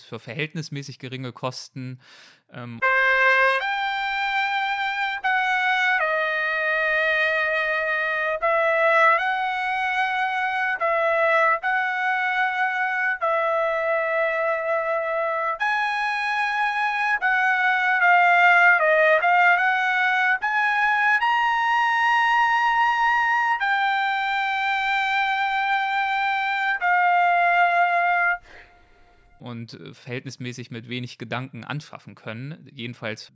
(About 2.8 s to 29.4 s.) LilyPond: \new Staff \with { instrumentName = "trumpet" } { \time 4/4 \tempo 4 = 75 c''4 g''2 fis''4 | dis''2. e''4 | fis''2 e''4 fis''4~ | fis''4 e''2. |
gis''2 fis''4 f''4 | dis''8 f''8 fis''4 gis''4 ais''4~ | ais''2 g''2~ | g''2 f''2 | }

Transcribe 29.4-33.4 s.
und äh, verhältnismäßig mit wenig Gedanken anschaffen können. Jedenfalls